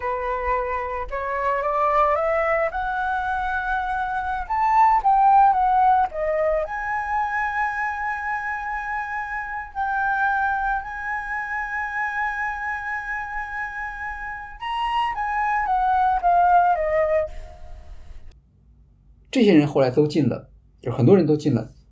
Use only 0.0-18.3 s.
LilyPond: \new Staff \with { instrumentName = "flute" } { \time 4/4 \tempo 4 = 111 b'2 cis''4 d''4 | e''4 fis''2.~ | fis''16 a''4 g''4 fis''4 dis''8.~ | dis''16 gis''2.~ gis''8.~ |
gis''2 g''2 | gis''1~ | gis''2. ais''4 | gis''4 fis''4 f''4 dis''4 | }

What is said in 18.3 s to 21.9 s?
这些人后来都进了，就很多人都进了